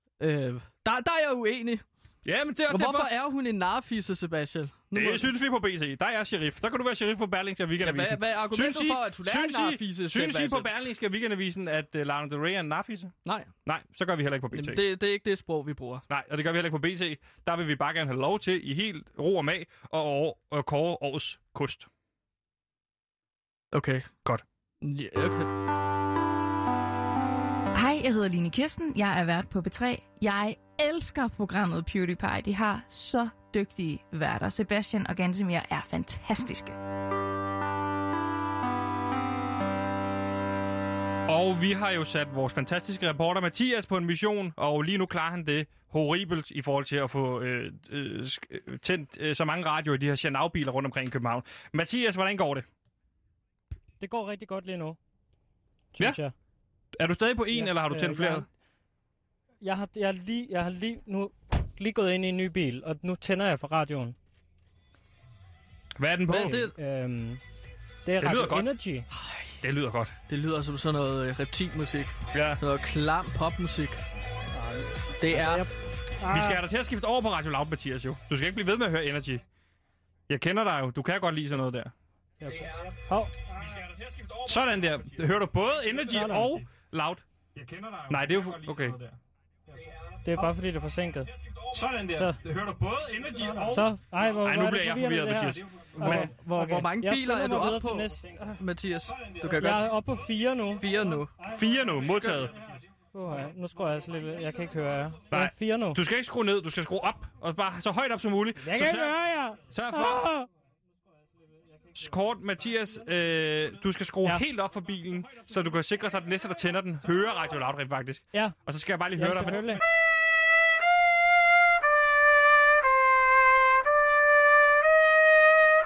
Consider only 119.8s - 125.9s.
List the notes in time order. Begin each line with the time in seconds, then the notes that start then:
119.80 E5
120.80 F5
121.82 D5
122.82 C5
123.85 D5
124.82 D#5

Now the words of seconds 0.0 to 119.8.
øh, der, der er jeg uenig. Ja, men det er Og hvorfor er hun en narfise, Sebastian? Nu må- Det synes vi på BT. Der er jeg sheriff. Der kan du være sheriff på Berlingske Weekendavisen. Ja, hvad- hvad er argumentet Synes I- for, at hun er synes en I- narfisse, Synes I på Berlingske Weekendavisen, at uh, Lana Del Rey er en narfisse? Nej, Nej, så gør vi heller ikke på BT. Jamen, det, det er ikke det sprog, vi bruger. Nej, og det gør vi heller ikke på BT. Der vil vi bare gerne have lov til i helt ro og mag og, over, og kåre årets kost. Okay. Godt. Ja, okay. Hej, jeg hedder Line Kirsten. Jeg er vært på B3. Jeg elsker programmet PewDiePie. De har så dygtige værter. Sebastian og Gansimir er fantastiske. Og vi har jo sat vores fantastiske reporter Mathias på en mission, og lige nu klarer han det horribelt i forhold til at få øh, øh, øh, tændt øh, så mange radioer i de her Chanau-biler rundt omkring i København. Mathias, hvordan går det? Det går rigtig godt lige nu, synes jeg. Er du stadig på en, Ja, eller har du øh, tændt flere? Jeg, jeg, har, jeg, har lige, jeg har lige, nu lige gået ind i en ny bil, og nu tænder jeg for radioen. Hvad er den på? Hvad er det? Øhm, det er Det lyder Radio godt. Energy. Det lyder godt. Det lyder som sådan noget øh, reptilmusik. Ja. Noget klam popmusik. Det er... Altså, jeg, Vi skal have dig til at skifte over på Radio Loud, Mathias, jo. Du skal ikke blive ved med at høre Energy. Jeg kender dig jo. Du kan godt lide sådan noget der. Hov, Sådan der. Hører du både Energy og Loud? Jeg kender dig jo. Nej, det er jo... Okay. Det er bare fordi, det er forsinket. Sådan der. Så. Hører du både Energy og... Så, ej, hvor, Ej, hvor nu er bliver det jeg forvirret, det. Mathias. Okay. Hvor, hvor mange Jeg biler er du oppe på, næste. Mathias? Du kan Jeg er godt oppe på fire nu. fire nu. Fire nu, modtaget. Uh, nu skruer jeg altså lidt. Jeg kan ikke høre jer. Nej. Fire nu. Du skal ikke skrue ned, du skal skrue op. Og bare så højt op som muligt. Jeg så kan ikke høre jer. sørg for, Ah! Kort, Mathias, øh, du skal skrue ja. Ja. helt op for bilen, så du kan sikre sig, at den næste, der tænder den, hører Radio Loud rent faktisk. Ja, Og så skal jeg bare lige Ja, høre dig, selvfølgelig.